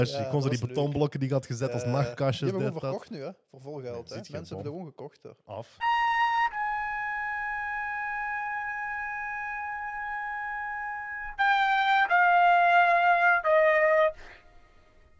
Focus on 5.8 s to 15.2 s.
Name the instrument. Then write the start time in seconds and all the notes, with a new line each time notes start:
trumpet
5.80 A#5
6.50 G#5
11.38 G5
12.09 F5
13.43 D#5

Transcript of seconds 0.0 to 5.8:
Gewoon dat zo die was leuk. betonblokken die ik had gezet als Ja, nachtkastjes. Die hebben we dat. verkocht nu, hè? Voor vol geld. Hè? Mensen hebben er gewoon gekocht. Hè? Af.